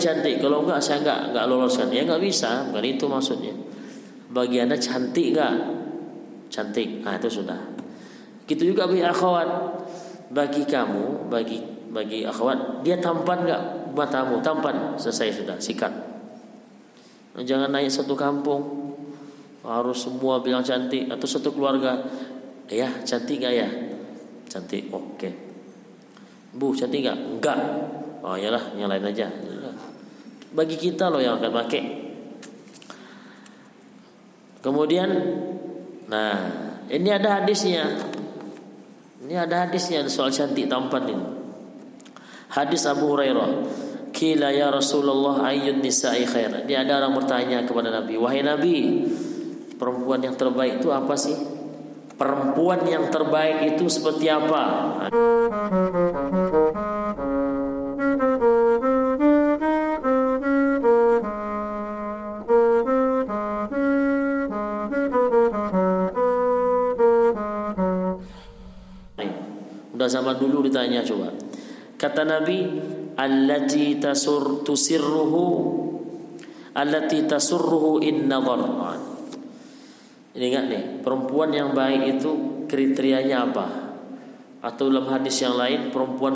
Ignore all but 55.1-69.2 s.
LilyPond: \new Staff \with { instrumentName = "bassoon" } { \time 4/4 \tempo 4 = 147 ais4 gis8 fis8 f8 cis8 fis8 dis8 | gis4 cis2 cis'8 c'8 | ais4 c'4 d'4 dis'4 | c'4 cis'4 ais4 gis4~ |
gis2 ais4 c'4 | gis4 cis'2 gis4 | cis'8 b8 ais8 gis8 fis4 b4~ | b4 ais4 gis4 fis4 | }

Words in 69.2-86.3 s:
ini. Udah zaman dulu ditanya coba. Kata Nabi, allati tasur tusirruhu allati tasurruhu in. Nah, ini enggak nih, perempuan yang baik itu kriterianya apa? Atau dalam hadis yang lain perempuan